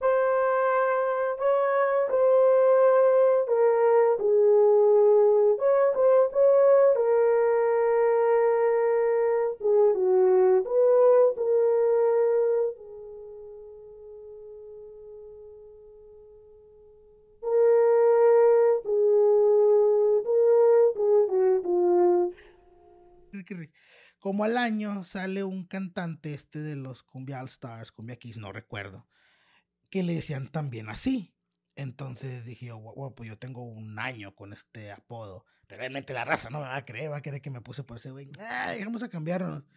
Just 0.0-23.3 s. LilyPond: \new Staff \with { instrumentName = "horn" } { \time 4/4 \tempo 4 = 86 c''2 cis''4 c''4~ | c''4 ais'4 gis'2 | cis''8 c''8 cis''4 ais'2~ | ais'4.~ ais'16 gis'8 fis'4 b'8.~ |
b'16 ais'2 gis'4.~ gis'16~ | gis'1~ | gis'4 ais'2 gis'4~ | gis'4 ais'4 gis'8 fis'8 f'4 | }